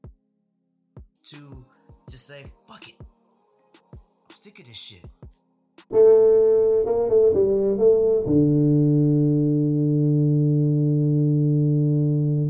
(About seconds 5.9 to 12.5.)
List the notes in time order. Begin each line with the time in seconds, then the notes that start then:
5.92 A3
6.85 A#3
7.09 A3
7.33 G3
7.77 A3
8.26 D3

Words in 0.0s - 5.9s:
to just say, fuck it. I'm sick of this shit.